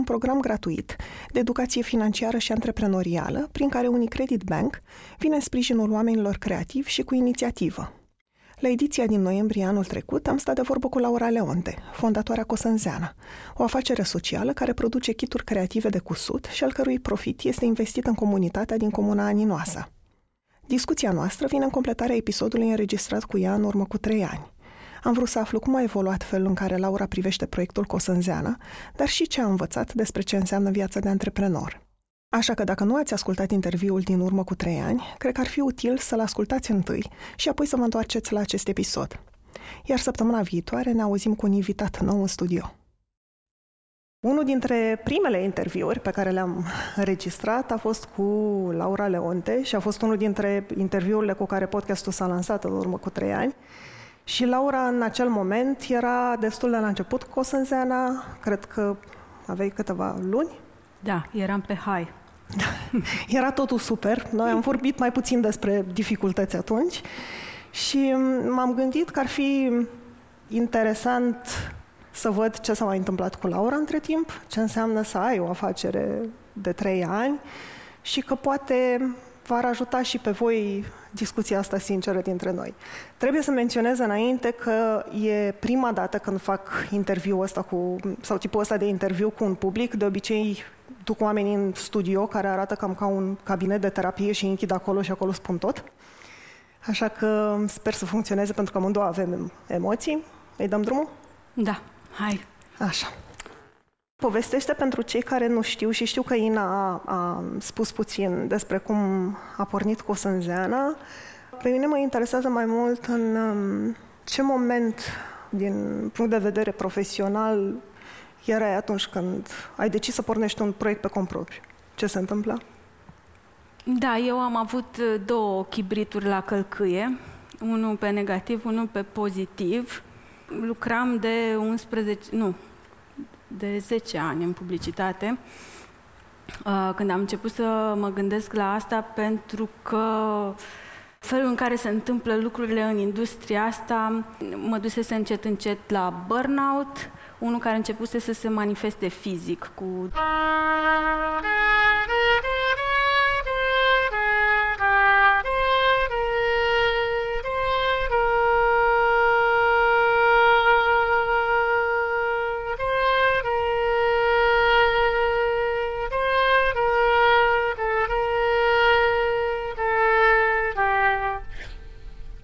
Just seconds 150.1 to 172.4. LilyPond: \new Staff \with { instrumentName = "oboe" } { \time 4/4 \tempo 4 = 90 dis'2 gis'4 ais'8 c''8 | cis''4 c''4 gis'4 g'4 | c''4 ais'2 c''4 | ais'1~ |
ais'2. c''4 | ais'1 | c''4 ais'4. a'8 ais'4~ | ais'4. a'4. g'4 | }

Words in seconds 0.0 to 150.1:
program gratuit de educație financiară și antreprenorială prin care Unicredit Bank vine în sprijinul oamenilor creativi și cu inițiativă. La ediția din noiembrie anul trecut am stat de vorbă cu Laura Leonte, fondatoarea Cosânzeana, o afacere socială care produce kituri creative de cusut și al cărui profit este investit în comunitatea din comuna Aninoasa. Discuția noastră vine în completarea episodului înregistrat cu ea în urmă cu trei ani. Am vrut să aflu cum a evoluat felul în care Laura privește proiectul Cosânzeana, dar și ce a învățat despre ce înseamnă viața de antreprenor. Așa că dacă nu ați ascultat interviul din urmă cu trei ani, cred că ar fi util să-l ascultați întâi și apoi să vă întoarceți la acest episod. Iar săptămâna viitoare ne auzim cu un invitat nou în studio. Unul dintre primele interviuri pe care le-am înregistrat a fost cu Laura Leonte și a fost unul dintre interviurile cu care podcastul s-a lansat în urmă cu trei ani. Și Laura în acel moment era destul de la început cu Osânzeana, cred că aveai câteva luni. Da, eram pe high. Era totul super. Noi am vorbit mai puțin despre dificultăți atunci și m-am gândit că ar fi interesant să văd ce s-a mai întâmplat cu Laura între timp, ce înseamnă să ai o afacere de trei ani și că poate v-ar ajuta și pe voi discuția asta sinceră dintre noi. Trebuie să menționez înainte că e prima dată când fac interviul ăsta cu, sau tipul ăsta de interviu cu un public, de obicei duc oamenii în studio care arată cam ca un cabinet de terapie și închid acolo și acolo spun tot. Așa că sper să funcționeze pentru că amândouă avem emoții. Îi dăm drumul? Da, hai! Așa. Povestește pentru cei care nu știu și știu că Ina a, a spus puțin despre cum a pornit cu Sânzeana. Pe mine mă interesează mai mult în um, ce moment, din punct de vedere profesional, erai atunci când ai decis să pornești un proiect pe cont propriu. Ce se întâmplă? Da, eu am avut uh, două chibrituri la călcâie, unul pe negativ, unul pe pozitiv. Lucram de 11, nu, de 10 ani în publicitate, uh, când am început să mă gândesc la asta pentru că felul în care se întâmplă lucrurile în industria asta mă dusese încet încet la burnout, unul care începuse să se manifeste fizic, cu